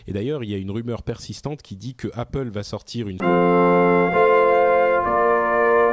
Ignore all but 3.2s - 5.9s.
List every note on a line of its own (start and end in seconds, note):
3.20 4.12 F3
3.20 4.11 C4
3.20 4.11 A4
3.20 5.03 F5
4.11 5.03 A3
4.11 5.93 F4
4.11 5.02 C5
5.03 5.93 A#3
5.03 5.93 A#4
5.03 5.93 D5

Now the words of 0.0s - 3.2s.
Et d'ailleurs, il y a une rumeur persistante qui dit que Apple va sortir une